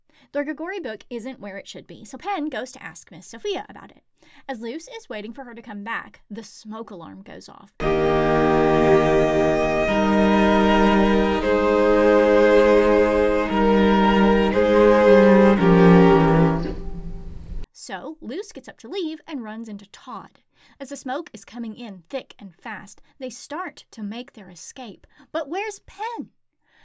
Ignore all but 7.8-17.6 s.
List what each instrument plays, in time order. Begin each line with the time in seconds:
7.80 cello D#3, viola A#3, violin G4 D#5
9.86 cello G3, viola D#4, violin A#4
11.41 cello G#3, violin G#4 C5
13.48 cello G3, violin A#4
14.52 cello G#3, violin G#4 C5
15.06 cello G3
15.56 cello F3, viola C#4, violin G4 A#4
16.12 cello E3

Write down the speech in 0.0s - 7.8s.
The Grigori book isn't where it should be, so Penn goes to ask Miss Sophia about it. As Luce is waiting for her to come back, the smoke alarm goes off.